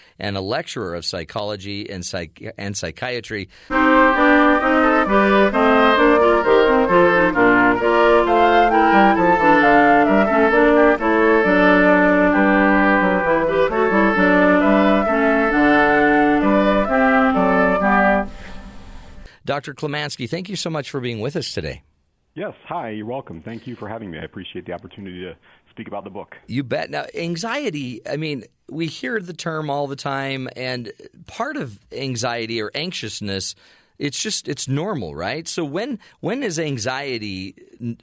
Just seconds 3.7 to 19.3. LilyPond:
<<
  \new Staff \with { instrumentName = "flute" } { \time 4/4 \tempo 4 = 132 c''4 d''4 dis''4 d''4 | dis''4 d''4 c''2 | ais'4 d''4 f''4 g''4 | a''4 f''4 e''4 d''4 |
cis''4 d''2 b'4~ | b'2 cis''4 d''4 | e''2 fis''2 | d''4 e''4 d''2 | }
  \new Staff \with { instrumentName = "oboe" } { \time 4/4 g'2~ g'8 a'8 b'4 | c''4. ais'4. a'4 | f'4 ais'4 c''4 ais'4 | a'2 ais'8 a'4 g'8 |
a'2. g'4~ | g'4. b'8 a'2 | b'4 a'2. | b'4 g'4 a'4 g'4 | }
  \new Staff \with { instrumentName = "clarinet" } { \time 4/4 dis'4 d'4 dis'4 g'4 | c'4 d'8 f'8 g'8 c'8 f'8 dis'8 | d'4 f'2 e'4~ | e'8 d'2 cis'8 d'4 |
e'4 d'2.~ | d'4 e'8 g'8 fis'8 e'8 d'4~ | d'4 cis'4 d'2~ | d'4 c'2 b4 | }
  \new Staff \with { instrumentName = "bassoon" } { \time 4/4 c'4 b4 c'4 g4 | a4 ais4 dis4 f4 | ais,4 ais4 a4. g8 | f8 e8 d4 g8 a8 ais4 |
a4 fis2 g4~ | g8 fis8 e4 a8 g8 fis4 | g4 a4 d2 | g4 c'4 fis4 g4 | }
>>